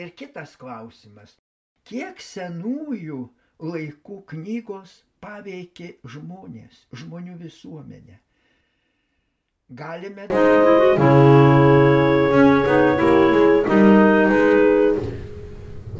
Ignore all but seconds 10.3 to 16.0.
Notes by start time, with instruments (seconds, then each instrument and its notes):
10.30 double bass G#3, clarinet D#4 D#5, horn C5
10.64 clarinet E4
10.78 clarinet F#4
10.96 double bass C#3, clarinet E4 C#5, horn G#4
12.31 double bass C#4, clarinet C#4
12.65 double bass B3, clarinet D#4
12.95 double bass A#3, clarinet E4, horn G4
13.31 double bass G#3, horn G#4
13.64 double bass G3, clarinet D#4 D#5, horn A#4
14.28 double bass G#3, horn G#4, clarinet B4